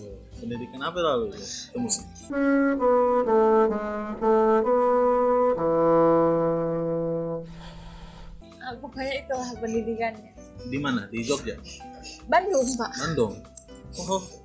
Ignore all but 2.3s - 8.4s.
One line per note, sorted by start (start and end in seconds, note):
2.30 2.76 C#4
2.78 3.24 B3
3.25 3.68 A3
3.68 4.15 G#3
4.20 4.63 A3
4.63 5.55 B3
5.56 7.41 E3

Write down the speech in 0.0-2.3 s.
Pendidikan apa lalu? Musik